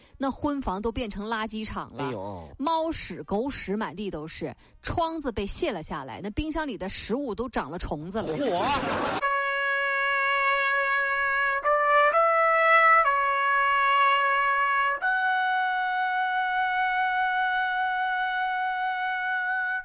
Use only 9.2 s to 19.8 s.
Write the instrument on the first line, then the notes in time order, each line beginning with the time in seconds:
trumpet
9.21 C#5
11.63 D5
12.13 E5
13.04 C#5
15.00 F#5